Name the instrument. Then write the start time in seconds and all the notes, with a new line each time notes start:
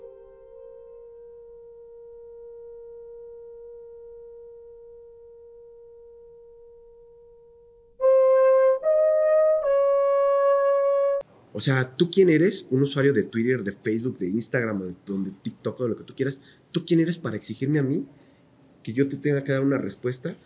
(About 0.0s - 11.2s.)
horn
0.00 A#4
8.00 C5
8.82 D#5
9.62 C#5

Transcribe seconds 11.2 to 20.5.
O sea, ¿tú quién eres? Un usuario de Twitter, de Facebook, de Instagram, de donde TikTok o de lo que tú quieras. ¿Tú quién eres para exigirme a mí que yo te tenga que dar una respuesta?